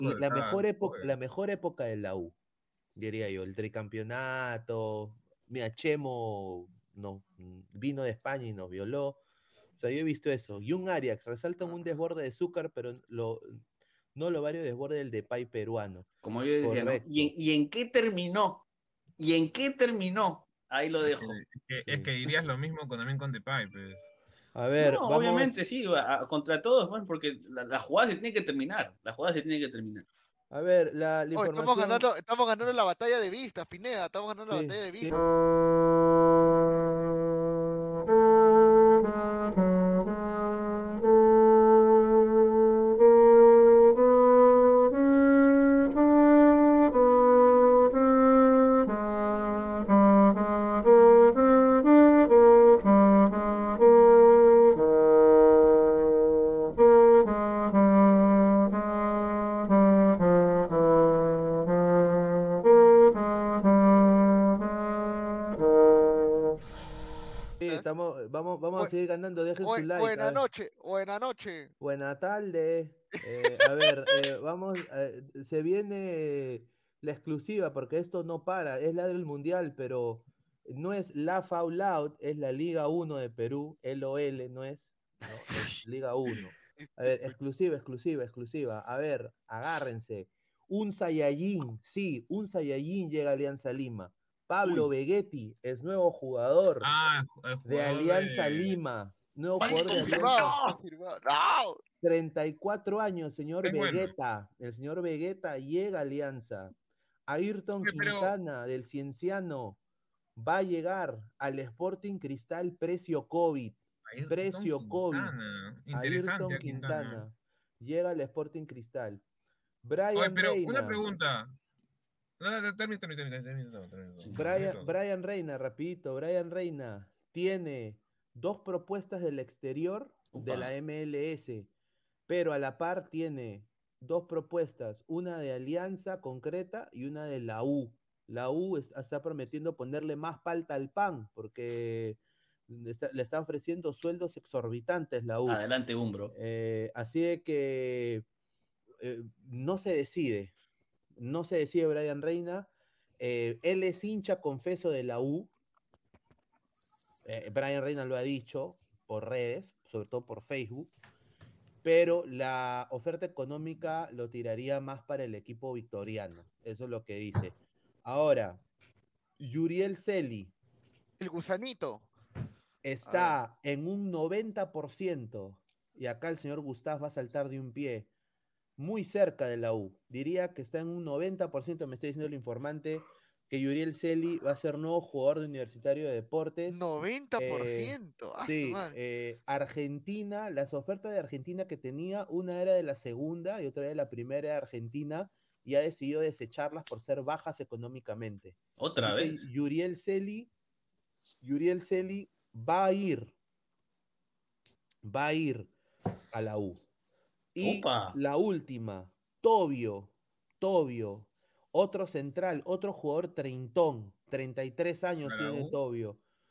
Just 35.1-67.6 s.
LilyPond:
\new Staff \with { instrumentName = "bassoon" } { \time 4/4 \tempo 4 = 61 e2. a4 | gis8 fis8 gis4 a2 | ais4 b4 cis'4 d'4 | b4 c'4 gis4 g8 gis8 |
ais8 c'8 d'8 ais8 g8 gis8 ais4 | dis2 ais8 gis8 g4 | gis4 g8 f8 e4 f4 | ais8 gis8 g4 gis4 dis4 | }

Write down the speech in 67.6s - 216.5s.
Sí, estamos, vamos, vamos a seguir ganando, dejen su like. Buena noche, buena noche. Buena tarde. Eh, a ver, eh, vamos, eh, se viene la exclusiva, porque esto no para, es la del Mundial, pero no es la Foul Out, es la Liga 1 de Perú, LOL, no es, no, es Liga 1. A ver, exclusiva, exclusiva, exclusiva. A ver, agárrense. Un Saiyajin, sí, un Saiyajin llega a Alianza Lima. Pablo Vegetti es nuevo jugador, ah, de Alianza Lima. Nuevo jugador de Alianza. 34 años, señor Vegeta. El señor Vegeta llega a Alianza. Ayrton Quintana del Cienciano va a llegar al Sporting Cristal precio COVID. Precio COVID. Ayrton Quintana. Llega al Sporting Cristal. Brian pero Reina. una pregunta. Brian, Brian Reina, rapidito. Brian Reina tiene dos propuestas del exterior de la MLS, pero a la par tiene dos propuestas, una de alianza concreta y una de la U. La U está prometiendo ponerle más palta al pan porque le está, ofreciendo sueldos exorbitantes la U. Adelante, Umbro. Eh, así de que eh, no se decide, no se decide Brian Reina. Eh, él es hincha, confeso, de la U. Brian Reina lo ha dicho por redes, sobre todo por Facebook pero la oferta económica lo tiraría más para el equipo victoriano. Eso es lo que dice. Ahora, Yuriel Celi. El gusanito. Está en un 90%, y acá el señor Gustav va a saltar de un pie, muy cerca de la U. Diría que está en un 90%, me está diciendo el informante, que Yuriel Celi va a ser nuevo jugador de Universitario de Deportes. 90%. Eh, sí, eh, Argentina, las ofertas de Argentina que tenía, una era de la segunda y otra era de la primera de Argentina, y ha decidido desecharlas por ser bajas económicamente. Otra vez. Yuriel Celi, Yuriel Celi va a ir, va a ir a la U. Y la última, Tobio, Tobio, otro central, otro jugador treintón, 33 años tiene Tobio.